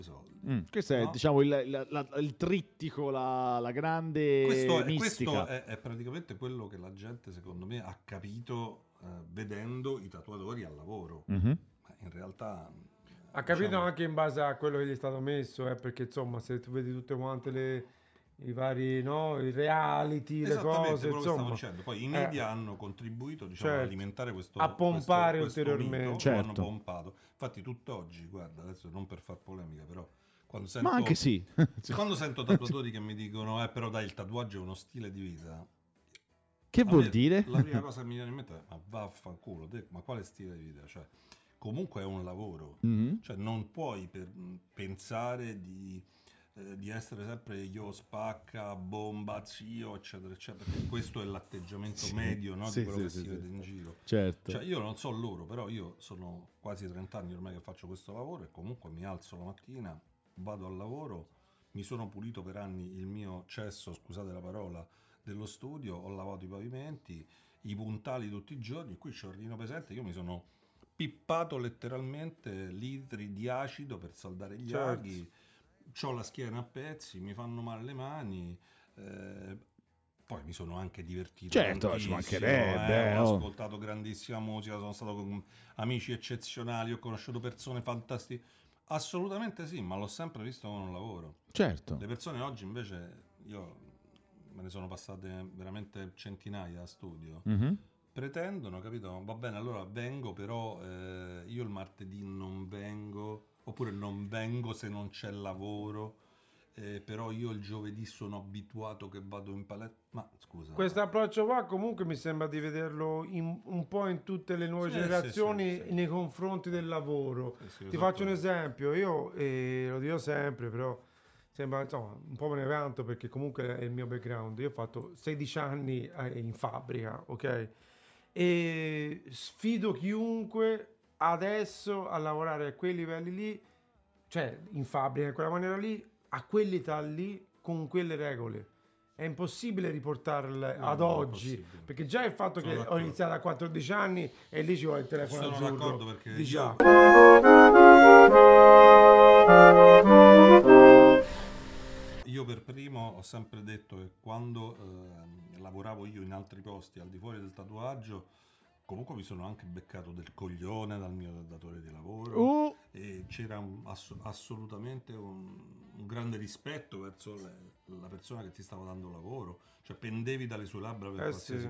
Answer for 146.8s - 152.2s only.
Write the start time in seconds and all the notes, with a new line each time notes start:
146.80 G#3 F4 C5 G#5
147.10 A#3 C#5
147.39 C4 D#4 G#4 F#5
147.71 C#4 F4 F5
148.00 G4 A#4
148.27 G#3 G#4 C5 D#5
149.45 F3 D5 F5
149.72 C5 D#5
150.02 G3 D4 B4 D5
150.33 D#4
150.46 F4
150.60 C3 D#4 G4 C5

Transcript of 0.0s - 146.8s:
soldi. Mm, questo è No? diciamo il, il- la- il trittico, la, la grande Questo, è, questo è- è praticamente quello che la gente secondo me ha capito eh, vedendo i tatuatori al lavoro. Mhm. Ma in realtà... Ha capito diciamo, anche in base a quello che gli è stato messo, eh, perché insomma, se tu vedi tutte quante le i vari no, i reality, le Esattamente, cose, quello che stavo insomma, dicendo. Poi i Eh. media hanno contribuito diciamo, Certo. ad alimentare questo A pompare questo- questo ulteriormente. mito, Certo. hanno pompato. Infatti tutt'oggi, guarda, adesso non per far polemica, però quando sento Ma anche sì. Quando sento tatuatori che mi dicono "Eh, però dai, il tatuaggio è uno stile di vita". che vuol me dire? La prima cosa che mi viene in mente è "Ma vaffanculo, te, ma quale stile di vita?" Cioè, comunque è un lavoro. Mhm. Cioè, non puoi per- pensare di, eh, di essere sempre io spacca, bomba, zio, eccetera, eccetera, perché questo è l'atteggiamento Sì, medio no, sì, di quello sì, che si vede in giro. Certo. Cioè, io non so loro, però io sono quasi 30 anni ormai che faccio questo lavoro e comunque mi alzo la mattina, vado al lavoro, mi sono pulito per anni il mio cesso, scusate la parola, dello studio, ho lavato i pavimenti, i puntali tutti i giorni, qui il rino pesante, io mi sono pippato letteralmente litri di acido per saldare gli Certo. aghi, ho la schiena a pezzi, mi fanno male le mani, eh, poi mi sono anche divertito. Certo, ci mancherebbe, eh, ho ascoltato grandissima musica, sono stato con amici eccezionali, ho conosciuto persone fantastiche. Assolutamente sì, ma l'ho sempre visto come un lavoro. Certo. Le persone oggi invece, io me ne sono passate veramente centinaia a studio, Mhm. pretendono, capito? Va bene, allora vengo, però eh, io il martedì non vengo, oppure non vengo se non c'è lavoro. eh, però io il giovedì sono abituato che vado in palestra. Ma scusa, Questo approccio qua comunque mi sembra di vederlo in- un po' in tutte le nuove Sì, generazioni sì, sì, nei confronti del lavoro. Ti esatto. faccio un esempio, io eh, lo dico sempre, però sembra insomma un po' me ne vanto perché comunque è il mio background. Io ho fatto 16 anni eh, in fabbrica, ok? E sfido chiunque adesso a lavorare a quei livelli lì, cioè in fabbrica in quella maniera lì, a quell'età lì, con quelle regole. È impossibile riportarle No, ad oggi, perché già il fatto Sono che ho d'accordo. iniziato a 14 anni e lì ci vuole il telefono Sono azzurro. d'accordo perché Di già.